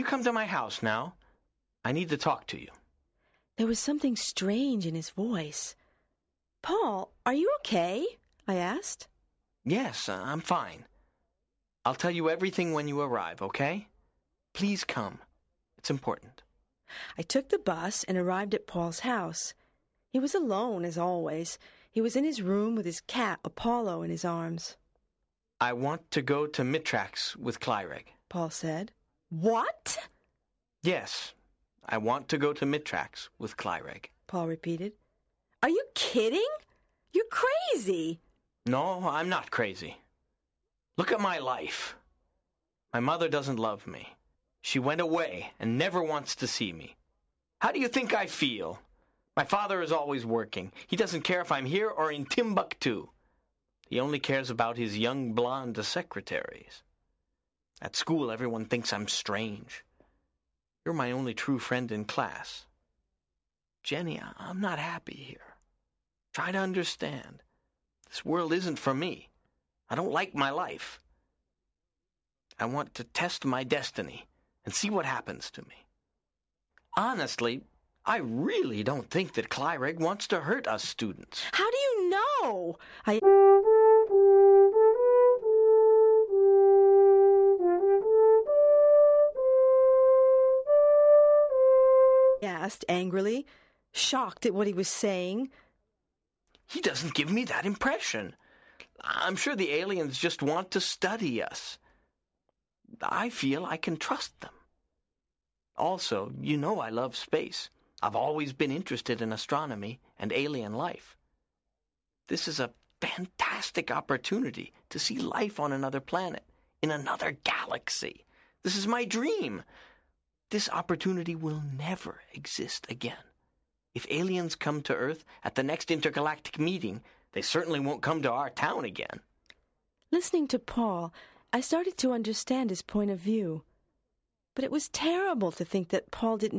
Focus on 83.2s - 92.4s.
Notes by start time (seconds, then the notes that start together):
83.22 G4
83.63 A4
84.09 G4
84.72 A4
84.94 B4
85.42 A4
86.28 G4
87.59 F4
87.79 G4
88.01 A4
88.46 D5
89.35 C5
90.66 D5
91.49 C5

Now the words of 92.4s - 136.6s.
asked angrily, shocked at what he was saying. He doesn't give me that impression. I'm sure the aliens just want to study us. I feel I can trust them. Also, you know I love space. I've always been interested in astronomy and alien life. This is a fantastic opportunity to see life on another planet, in another galaxy. This is my dream. This opportunity will never exist again. If aliens come to Earth at the next intergalactic meeting, they certainly won't come to our town again. Listening to Paul, I started to understand his point of view. But it was terrible to think that Paul didn't